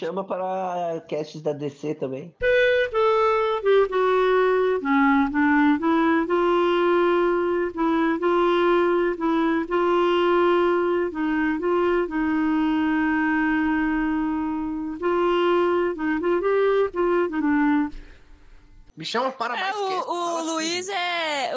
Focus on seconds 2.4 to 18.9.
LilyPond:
\new Staff \with { instrumentName = "clarinet" } { \time 4/4 \tempo 4 = 124 b'4 a'4. g'8 fis'4~ | fis'4 cis'4 d'4 e'4 | f'2. e'4 | f'2 e'4 f'4~ |
f'2 dis'4 f'4 | dis'1~ | dis'2 f'2 | dis'8 f'8 g'4 f'8. dis'16 d'4 | }